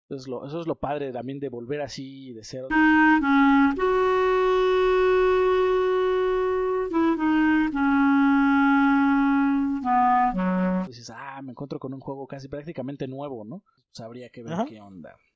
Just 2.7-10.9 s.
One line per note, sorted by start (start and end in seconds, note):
2.70 3.20 D#4
3.20 3.73 C#4
3.76 6.91 F#4
6.91 7.16 E4
7.16 7.69 D#4
7.72 9.82 C#4
9.82 10.32 B3
10.32 10.85 F#3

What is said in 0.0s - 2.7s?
Eso es, lo, eso es lo padre también de volver así de cero.